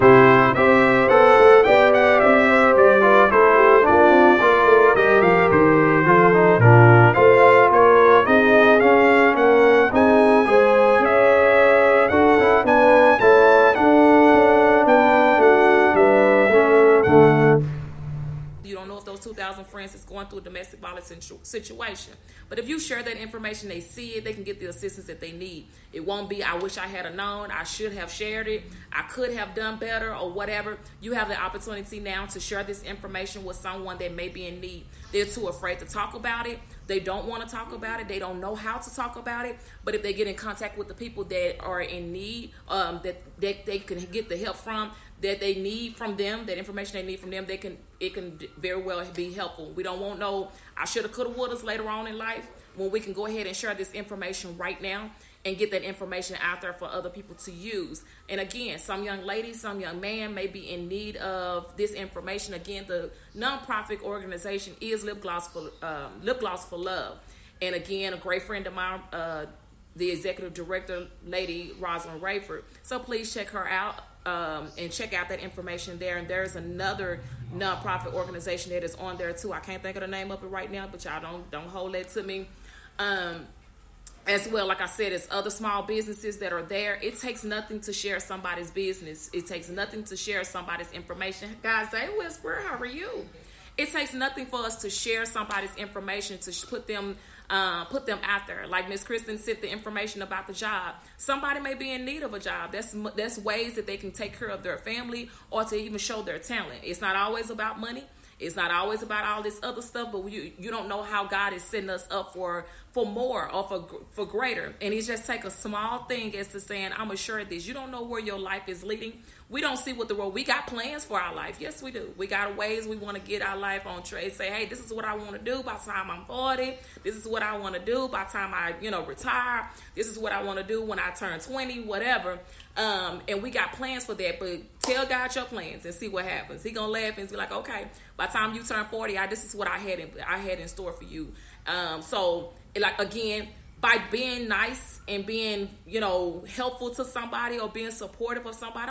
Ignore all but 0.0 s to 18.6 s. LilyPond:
<<
  \new Staff \with { instrumentName = "trumpet" } { \time 4/4 \tempo 4 = 109 c''4 e''4 fis''4 g''8 fis''8 | e''4 d''4 c''4 d''4~ | d''4 dis''8 f''8 c''2 | ais'4 f''4 cis''4 dis''4 |
f''4 fis''4 gis''2 | e''2 fis''4 gis''4 | a''4 fis''2 g''4 | fis''4 e''2 fis''4 | }
  \new Staff \with { instrumentName = "horn" } { \time 4/4 g'4 c''2 d''4~ | d''8 c''4 b'8 a'8 g'8 f'4 | ais'2. a'4 | f'4 c''4 ais'4 gis'4~ |
gis'4 ais'4 gis'4 c''4 | cis''2 a'4 b'4 | cis''4 a'2 b'4 | fis'4 b'4 a'2 | }
  \new Staff \with { instrumentName = "trombone" } { \time 4/4 e'4 g'4 a'4 g'4~ | g'4. f'8 e'4 d'4 | f'4 g'2 f'8 dis'8 | d'4 f'2 dis'4 |
cis'2 dis'4 gis'4~ | gis'2 fis'8 e'8 d'4 | e'4 d'2.~ | d'2 cis'4 a4 | }
  \new Staff \with { instrumentName = "tuba" } { \time 4/4 c4 c'4 b8 a8 b4 | c'4 g4 a4 ais8 c'8 | ais8 a8 g8 f8 dis4 f4 | ais,4 a4 ais4 c'4 |
cis'4 ais4 c'4 gis4 | cis'2 d'8 cis'8 b4 | a4 d'4 cis'4 b4 | a4 g4 a4 d4 | }
>>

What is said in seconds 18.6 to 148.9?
You don't know if those 2,000 friends is going through a domestic violence situation. But if you share that information, they see it, they can get the assistance that they need. It won't be, I wish I had known, I should have shared it, I could have done better, or whatever. You have the opportunity now to share this information with someone that may be in need. They're too afraid to talk about it. They don't want to talk about it. They don't know how to talk about it. But if they get in contact with the people that are in need, um, that, that they can get the help from, that they need from them, that information they need from them, they can it can very well be helpful. We don't want no I shoulda, coulda, woulda later on in life when we can go ahead and share this information right now and get that information out there for other people to use. And again, some young lady, some young man may be in need of this information. Again, the nonprofit organization is Lip Gloss for um, Lip Gloss for Love. And again, a great friend of mine, uh, the executive director, Lady Rosalind Rayford. So please check her out um, and check out that information there. And there's another nonprofit organization that is on there too. I can't think of the name of it right now, but y'all don't don't hold that to me. Um, as well, like I said, it's other small businesses that are there. It takes nothing to share somebody's business. It takes nothing to share somebody's information. God's Day Whisperer, how are you? It takes nothing for us to share somebody's information to put them uh, put them out there. Like Miss Kristen sent the information about the job. Somebody may be in need of a job. That's that's ways that they can take care of their family or to even show their talent. It's not always about money. It's not always about all this other stuff, but you you don't know how God is setting us up for for more or for for greater. And He's just take a small thing as to saying, "I'm assured this." You don't know where your life is leading. We don't see what the world. We got plans for our life. Yes, we do. We got ways we want to get our life on track. Say, "Hey, this is what I want to do by time I'm 40. This is what I want to do by time I you know retire. This is what I want to do when I turn 20, whatever." Um, and we got plans for that, but tell God your plans and see what happens. He gonna laugh and be like, okay, by time you turn 40, I, this is what I had in I had in store for you. Um, so like again, by being nice and being, you know, helpful to somebody or being supportive of somebody.